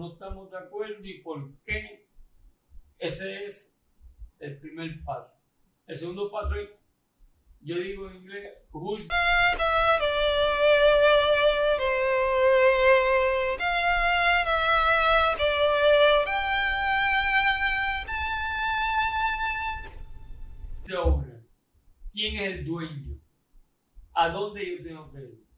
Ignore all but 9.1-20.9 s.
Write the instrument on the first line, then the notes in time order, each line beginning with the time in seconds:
violin
9.10 F5
9.58 E5
10.00 D5
11.78 C5
13.59 F5
14.45 E5
15.38 D5
16.26 G5
18.07 A5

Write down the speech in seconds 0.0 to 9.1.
no estamos de acuerdo y por qué, ese es el primer paso. El segundo paso es, yo digo en inglés, who's